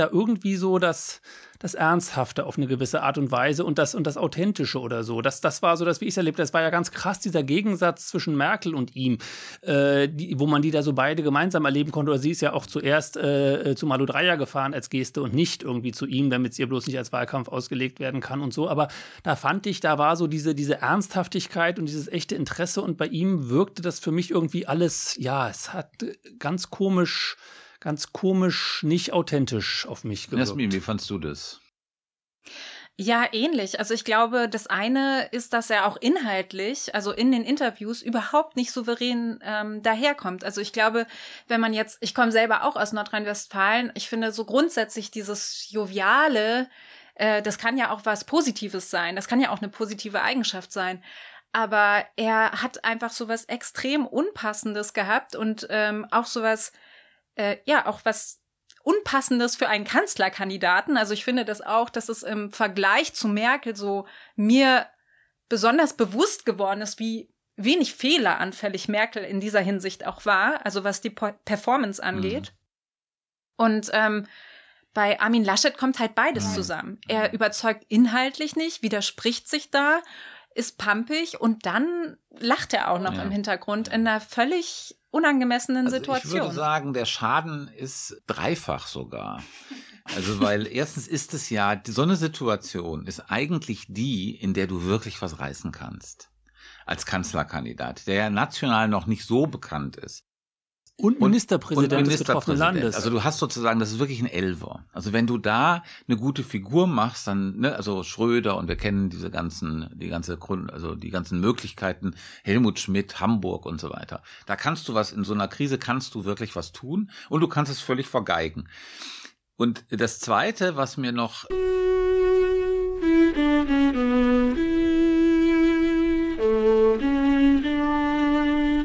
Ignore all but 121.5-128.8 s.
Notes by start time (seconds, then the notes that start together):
121.50 F#4
123.02 E4
123.35 D4
123.67 C#4
123.94 B3
124.56 E4
126.38 A3
127.00 C#4
127.63 D4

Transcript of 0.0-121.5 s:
da irgendwie so das, das Ernsthafte auf eine gewisse Art und Weise und das und das Authentische oder so. Das, das war so das, wie ich es erlebt. Das war ja ganz krass dieser Gegensatz zwischen Merkel und ihm, äh, die, wo man die da so beide gemeinsam erleben konnte. Oder sie ist ja auch zuerst äh, zu Malu Dreyer gefahren als Geste und nicht irgendwie zu ihm, damit es ihr bloß nicht als Wahlkampf ausgelegt werden kann und so. Aber da fand ich, da war so diese diese Ernsthaftigkeit und dieses echte Interesse und bei ihm wirkte das für mich irgendwie alles. Ja, es hat ganz komisch ganz komisch, nicht authentisch auf mich gewirkt. Jasmin, wie fandst du das? Ja, ähnlich. Also ich glaube, das eine ist, dass er auch inhaltlich, also in den Interviews, überhaupt nicht souverän ähm, daherkommt. Also ich glaube, wenn man jetzt, ich komme selber auch aus Nordrhein-Westfalen, ich finde so grundsätzlich dieses joviale, äh, das kann ja auch was Positives sein, das kann ja auch eine positive Eigenschaft sein. Aber er hat einfach so was extrem Unpassendes gehabt und ähm, auch so was, äh, ja, auch was Unpassendes für einen Kanzlerkandidaten. Also ich finde das auch, dass es im Vergleich zu Merkel so mir besonders bewusst geworden ist, wie wenig fehleranfällig Merkel in dieser Hinsicht auch war, also was die Performance angeht. Mhm. Und ähm, bei Armin Laschet kommt halt beides zusammen. Er überzeugt inhaltlich nicht, widerspricht sich da, ist pampig und dann lacht er auch noch ja. im Hintergrund in einer völlig unangemessenen also Situation. Ich würde sagen, der Schaden ist dreifach sogar. Also, weil erstens ist es ja, so eine Situation ist eigentlich die, in der du wirklich was reißen kannst. Als Kanzlerkandidat, der ja national noch nicht so bekannt ist. Und Ministerpräsident, und Ministerpräsident des Landes. Also du hast sozusagen, das ist wirklich ein Elver. Also wenn du da eine gute Figur machst, dann, ne, also Schröder und wir kennen diese ganzen, die ganze Grund, also die ganzen Möglichkeiten, Helmut Schmidt, Hamburg und so weiter. Da kannst du was, in so einer Krise kannst du wirklich was tun und du kannst es völlig vergeigen. Und das zweite, was mir noch